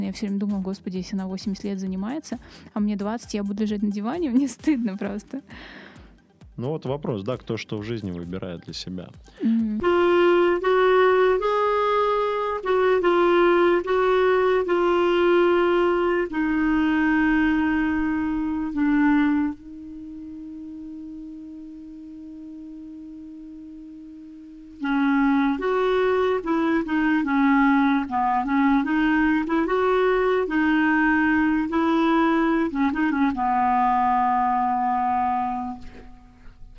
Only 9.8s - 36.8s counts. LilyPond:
\new Staff \with { instrumentName = "clarinet" } { \time 4/4 \tempo 4 = 74 f'4 fis'4 gis'4. fis'8 | f'4 fis'4 f'2 | dis'2. d'4 | dis'1~ |
dis'2~ dis'8 cis'4 fis'8~ | fis'8 e'8 dis'8 cis'4 b8 cis'8 dis'8~ | dis'16 e'16 fis'4 dis'4. e'4~ | e'16 cis'16 dis'16 cis'16 b2. | }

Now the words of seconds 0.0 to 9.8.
Я все время думала, господи, если она 80 лет занимается, а мне 20, я буду лежать на диване, мне стыдно просто. Ну вот вопрос, да, кто что в жизни выбирает для себя. Мгм.